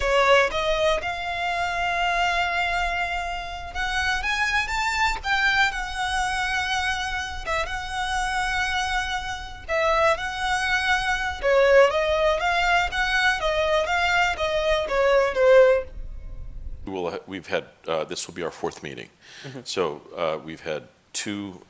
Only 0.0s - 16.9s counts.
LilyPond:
\new Staff \with { instrumentName = "violin" } { \time 4/4 \tempo 4 = 121 cis''4 dis''4 f''2~ | f''2.~ f''8 fis''8~ | fis''8 gis''4 a''4 g''4 fis''8~ | fis''2. e''8 fis''8~ |
fis''2.~ fis''8 e''8~ | e''8 fis''2~ fis''8 cis''4 | dis''4 f''4 fis''4 dis''4 | f''4 dis''4 cis''4 c''4 | }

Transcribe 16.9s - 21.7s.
will we've had uh, this will be our fourth meeting. Mm-hmm. So uh, we've had two